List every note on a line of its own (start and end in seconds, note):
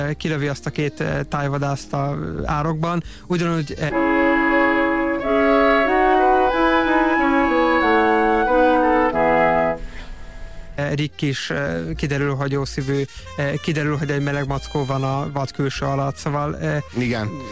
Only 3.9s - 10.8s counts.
3.90 5.20 C#3
3.90 5.21 E4
3.90 5.19 G#4
3.90 5.22 C#5
5.19 5.86 C#4
5.19 5.84 G#4
5.19 6.16 C#5
5.19 5.87 E5
5.84 6.51 D#4
5.84 6.49 F#4
5.84 6.50 F#5
6.18 7.16 B4
6.50 8.46 E4
6.50 6.85 E4
6.50 7.80 G#5
6.85 7.17 D#4
7.17 7.47 C#4
7.17 8.45 C#5
7.47 7.80 B3
7.80 8.46 A3
7.80 9.10 F#5
8.45 9.11 B3
8.45 9.10 D#4
8.45 8.78 B4
8.81 9.13 A4
9.10 9.77 E3
9.10 9.75 B3
9.10 9.78 G#4
9.10 9.76 E5